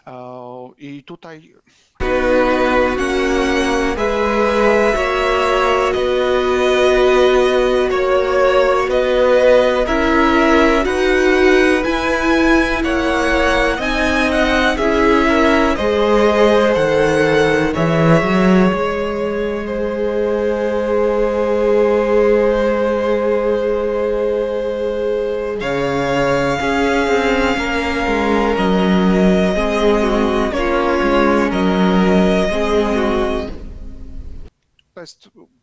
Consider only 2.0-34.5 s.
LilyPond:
<<
  \new Staff \with { instrumentName = "violin" } { \time 4/4 \tempo 4 = 61 b'4 fis''4 e''2 | dis''2 cis''4 dis''4 | e''4 fis''4 gis''4 fis''4 | gis''8 fis''8 e''4 dis''4 fis''4 |
e''4 dis''2.~ | dis''1 | f''2. dis''4~ | dis''4 cis''4 dis''2 | }
  \new Staff \with { instrumentName = "violin" } { \time 4/4 fis'2 b'4 cis''4 | b'2 cis''4 b'4 | ais'4 b'2 cis''4 | dis''4 gis'8 ais'8 c''2 |
cis''2 c''2~ | c''1 | cis''4 gis'4 ais'2 | gis'8 fis'8 f'4 ais'4 gis'8 fis'8 | }
  \new Staff \with { instrumentName = "viola" } { \time 4/4 dis'4 cis'4 gis'4 fis'4~ | fis'1 | e'4 fis'4 e'2 | dis'4 e'4 gis'4 a'4 |
gis'1~ | gis'1~ | gis'4 cis'2. | c'4 cis'2 c'4 | }
  \new Staff \with { instrumentName = "cello" } { \time 4/4 b4 ais4 gis4 ais4 | b2 ais4 b4 | cis'4 dis'4 e'4 ais4 | c'4 cis'4 gis4 dis4 |
e8 fis8 gis2.~ | gis1 | cis4 cis'8 c'8 ais8 gis8 fis4 | gis4 ais8 gis8 fis4 gis4 | }
>>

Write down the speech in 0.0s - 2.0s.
I tutaj